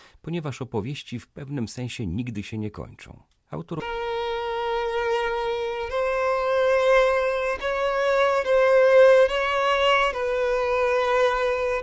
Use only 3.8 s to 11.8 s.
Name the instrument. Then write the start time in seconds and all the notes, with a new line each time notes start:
violin
3.80 A#4
5.89 C5
7.60 C#5
8.44 C5
9.28 C#5
10.13 B4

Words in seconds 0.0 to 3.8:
ponieważ opowieści w pewnym sensie nigdy się nie kończą. Autor